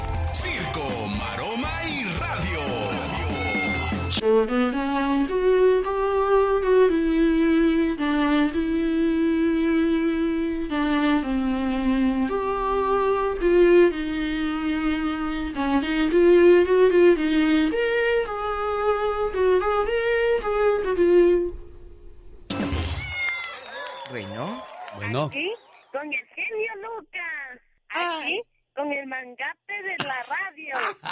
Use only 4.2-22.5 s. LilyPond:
\new Staff \with { instrumentName = "viola" } { \time 4/4 \tempo 4 = 111 a8 b8 cis'4 fis'4 g'4~ | g'8 fis'8 e'2 d'4 | e'1 | d'4 c'2 g'4~ |
g'4 f'4 dis'2~ | dis'4 cis'8 dis'8 f'4 fis'8 f'8 | dis'4 ais'4 gis'2 | fis'8 gis'8 ais'4 gis'8. fis'16 f'4 | }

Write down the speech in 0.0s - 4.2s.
Circo, Maroma y Radio.